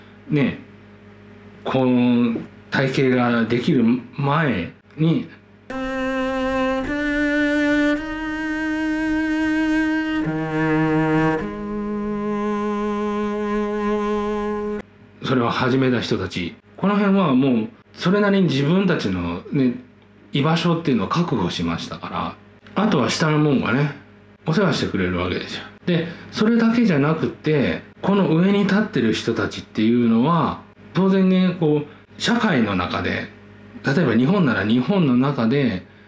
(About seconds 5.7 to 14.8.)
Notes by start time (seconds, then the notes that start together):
5.70 C4
6.87 D4
7.97 D#4
10.25 D#3
11.40 G#3